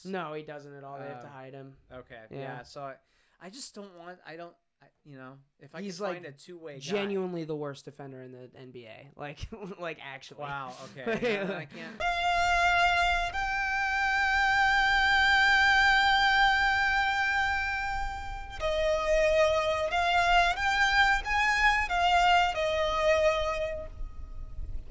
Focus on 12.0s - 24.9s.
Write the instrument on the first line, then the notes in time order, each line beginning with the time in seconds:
violin
12.00 F5
13.32 G5
18.60 D#5
19.91 F5
20.56 G5
21.25 G#5
21.88 F5
22.54 D#5